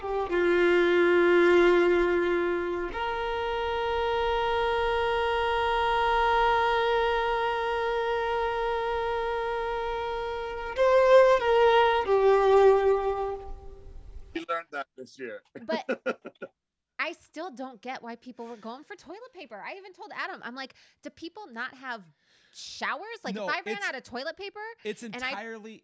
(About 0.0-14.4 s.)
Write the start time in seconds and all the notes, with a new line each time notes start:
0.00 G4
0.29 F4
2.93 A#4
10.76 C5
11.39 A#4
12.05 G4